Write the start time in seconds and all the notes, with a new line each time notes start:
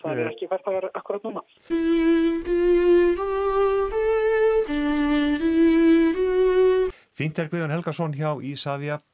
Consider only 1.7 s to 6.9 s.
1.70 E4
2.46 F4
3.16 G4
3.91 A4
4.67 D4
5.40 E4
6.13 F#4